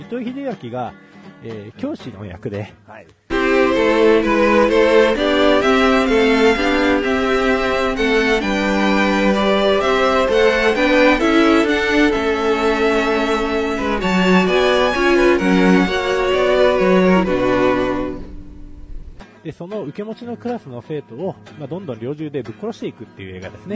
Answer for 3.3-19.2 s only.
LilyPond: <<
  \new Staff \with { instrumentName = "violin" } { \time 4/4 \tempo 4 = 129 c''2 b'4 c''4 | d''4 e''4 f''2 | e''2 fis''4 g''4~ | g''4 d''4 e''4 fis''4 |
g''4 e''4 fis''4 e''4~ | e''2. a''4 | gis''2 fis''2 | d''4 cis''4 b'2 | }
  \new Staff \with { instrumentName = "violin" } { \time 4/4 g'4 a'4 b'4 a'4 | g'2 a'4 g'4~ | g'2 a'4 b'4~ | b'2 c''2 |
b'4 a'2.~ | a'2~ a'8 b'8 cis''4 | d''4 cis''8 b'8 ais'4 cis''4~ | cis''8 b'4 ais'8 fis'2 | }
  \new Staff \with { instrumentName = "viola" } { \time 4/4 e'1 | d'4 c'2 d'4 | c'2. d'4~ | d'4 g'2 a'4 |
d'4 e'4 d'4 cis'4~ | cis'2. fis'4~ | fis'4 f'4 cis'4 fis'4~ | fis'4.~ fis'16 e'16 d'2 | }
  \new Staff \with { instrumentName = "cello" } { \time 4/4 c'4 a4 gis4 a4 | b4 c'4 a4 b4 | c'2 a4 g4~ | g2 c'4 a4 |
b4 cis'4 d'4 a4~ | a2~ a8 gis8 fis4 | b4 cis'4 fis4 ais4 | b4 fis4 b,2 | }
>>